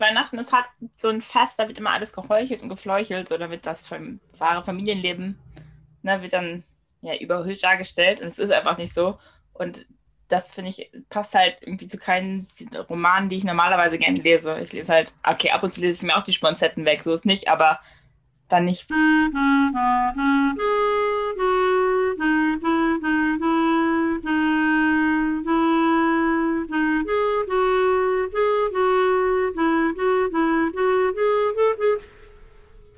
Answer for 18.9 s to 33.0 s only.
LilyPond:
\new Staff \with { instrumentName = "clarinet" } { \time 4/4 \tempo 4 = 147 dis'4 cis'4 b4 cis'4 | gis'2 fis'2 | dis'4 e'4 dis'4 e'4~ | e'4 dis'2. |
e'2. dis'4 | gis'4 fis'2 gis'4 | fis'2 e'4 fis'4 | e'4 fis'4 gis'4 a'8 gis'8 | }